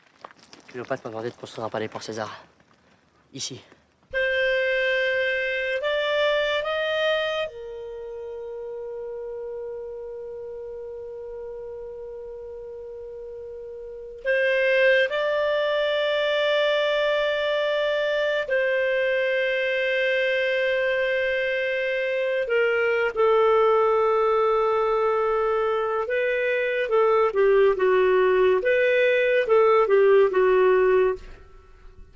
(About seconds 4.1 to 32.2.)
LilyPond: \new Staff \with { instrumentName = "clarinet" } { \time 4/4 \tempo 4 = 71 c''2 d''4 dis''4 | ais'1~ | ais'1 | c''4 d''2.~ |
d''4 c''2.~ | c''4.~ c''16 ais'8. a'4.~ | a'2 b'4 a'8 g'8 | fis'4 b'4 a'8 g'8 fis'4 | }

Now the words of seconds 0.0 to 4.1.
Cléopâtre m'a demandé de construire un palais pour César? Ici.